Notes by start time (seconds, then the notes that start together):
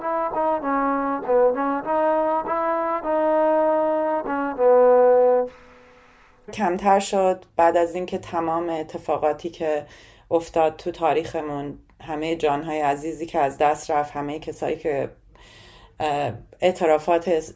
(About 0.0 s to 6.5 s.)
0.00 E4
0.34 D#4
0.61 C#4
1.26 B3
1.53 C#4
1.84 D#4
2.46 E4
3.03 D#4
4.26 C#4
4.56 B3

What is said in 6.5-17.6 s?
کمتر شد. بعد از اینکه تمام اتفاقاتی که افتاد تو تاریخمون همه جانهای عزیزی که از دست رفت همه کسایی که اعترافات